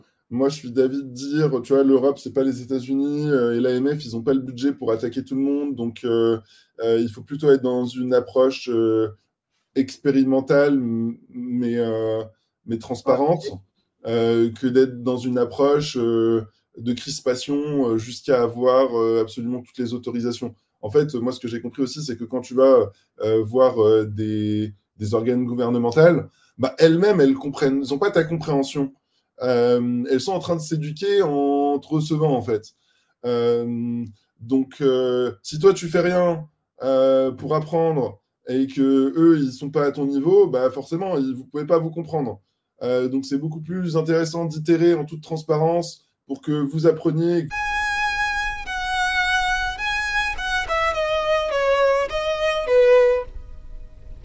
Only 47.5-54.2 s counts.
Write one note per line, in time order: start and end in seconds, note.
47.50 48.65 G#5
48.65 49.77 F#5
49.77 50.35 G#5
50.37 50.66 F#5
50.68 50.93 E5
50.93 51.50 D#5
51.50 52.08 C#5
52.09 52.67 D#5
52.67 53.24 B4